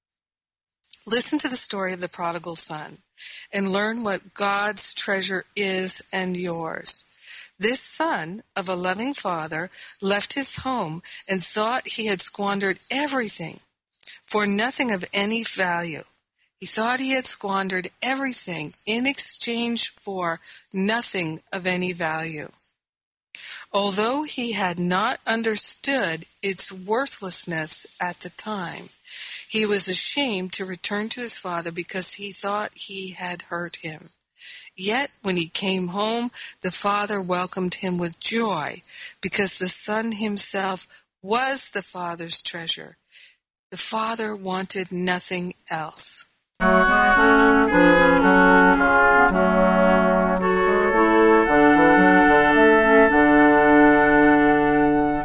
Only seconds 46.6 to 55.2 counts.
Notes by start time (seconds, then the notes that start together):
46.60 F#3 A3 F#4 C#5
46.86 G#3 B3
47.15 A3 C#4
47.66 F3 D4 G#4 B4
47.97 C#4
48.21 F#3 F#4 A4
48.74 C#3 F4 G#4
49.15 B3
49.29 F#3 A3 C#4 F#4
50.39 F#4 A4 C#5
50.65 G#3
50.91 A3 E4
51.44 D3 D4 F#5
51.74 E3
51.96 F#3
52.28 D3
52.54 A3 E5
52.82 C#4
53.08 D3 D4 F#5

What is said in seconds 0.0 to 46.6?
Listen to the story of the prodigal son and learn what God's treasure is and yours. This son of a loving father left his home and thought he had squandered everything for nothing of any value. He thought he had squandered everything in exchange for nothing of any value. Although he had not understood its worthlessness at the time, he was ashamed to return to his father because he thought he had hurt him. Yet when he came home, the father welcomed him with joy because the son himself was the father's treasure. The father wanted nothing else.